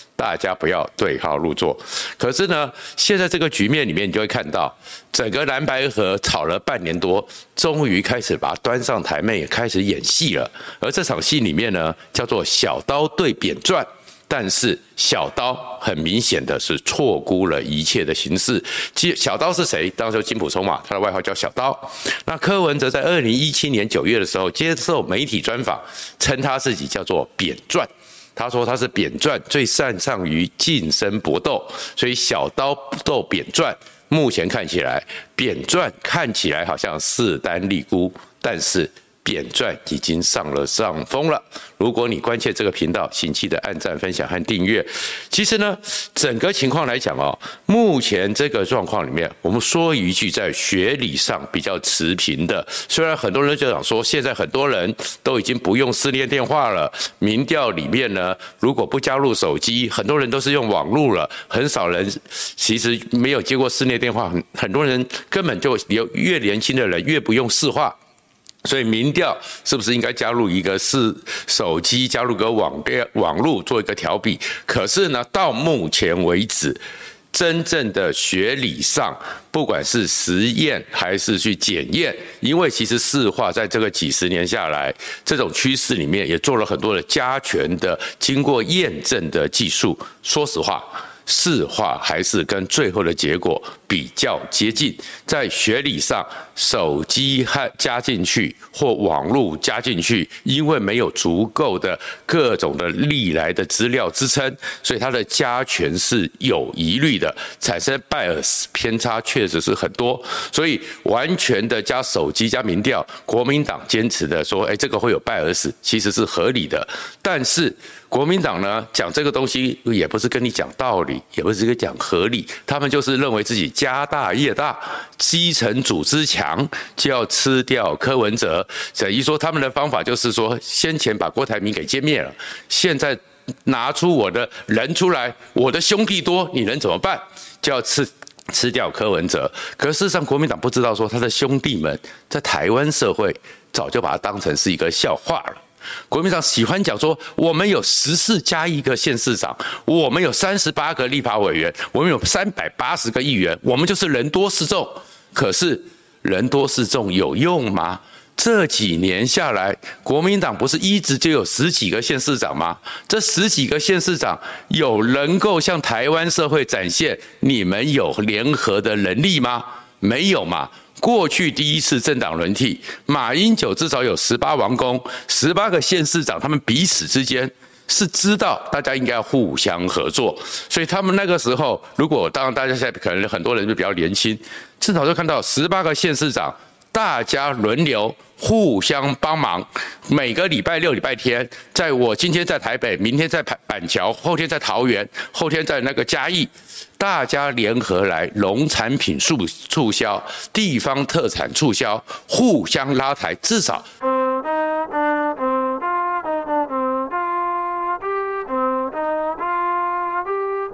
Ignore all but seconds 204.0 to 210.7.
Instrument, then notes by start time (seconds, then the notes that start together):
trombone
204.01 C4
204.43 D#4
204.91 D4
205.36 C4
205.81 F4
206.24 D#4
206.46 D4
206.68 C4
207.11 F4
208.01 G4
208.47 C4
208.93 D#4
209.39 F4
210.25 G4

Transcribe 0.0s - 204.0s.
大家不要对号入座。可是呢，现在这个局面里面，你就会看到整个蓝白河吵了半年多，终于开始把它端上台面，也开始演戏了。而这场戏里面呢，叫做小刀对扁钻。但是小刀很明显的是错估了一切的形势。小刀是谁？当时金普聪嘛，他的外号叫小刀。那柯文哲在二零一七年九月的时候接受媒体专访，称他自己叫做扁钻。他说他是扁钻最擅长于近身搏斗，所以小刀斗扁钻。目前看起来，扁钻看起来好像势单力孤，但是。扁钻已经上了上风了。如果你关切这个频道，请记得按赞、分享和订阅。其实呢，整个情况来讲哦，目前这个状况里面，我们说一句在学理上比较持平的。虽然很多人就想说，现在很多人都已经不用市内电话了，民调里面呢，如果不加入手机，很多人都是用网络了，很少人其实没有接过市内电话，很很多人根本就有越年轻的人越不用市话。所以民调是不是应该加入一个是手机，加入个网电网络做一个调比？可是呢，到目前为止，真正的学理上，不管是实验还是去检验，因为其实市话在这个几十年下来，这种趋势里面也做了很多的加权的、经过验证的技术。说实话。四化还是跟最后的结果比较接近，在学理上，手机还加进去或网络加进去，因为没有足够的各种的历来的资料支撑，所以它的加权是有疑虑的，产生 bias 偏差确实是很多，所以完全的加手机加民调，国民党坚持的说，哎，这个会有 bias，其实是合理的，但是。国民党呢，讲这个东西也不是跟你讲道理，也不是一个讲合理，他们就是认为自己家大业大，基层组织强，就要吃掉柯文哲。等于说他们的方法就是说，先前把郭台铭给歼灭了，现在拿出我的人出来，我的兄弟多，你能怎么办？就要吃吃掉柯文哲。可事实上，国民党不知道说他的兄弟们在台湾社会早就把他当成是一个笑话了。国民党喜欢讲说，我们有十四加一个县市长，我们有三十八个立法委员，我们有三百八十个议员，我们就是人多势众。可是人多势众有用吗？这几年下来，国民党不是一直就有十几个县市长吗？这十几个县市长有能够向台湾社会展现你们有联合的能力吗？没有嘛。过去第一次政党轮替，马英九至少有十八王公，十八个县市长，他们彼此之间是知道大家应该要互相合作，所以他们那个时候，如果当然大家现在可能很多人就比较年轻，至少就看到十八个县市长，大家轮流互相帮忙，每个礼拜六、礼拜天，在我今天在台北，明天在板板桥，后天在桃园，后天在那个嘉义。大家联合来，农产品促促销，地方特产促销，互相拉抬，至少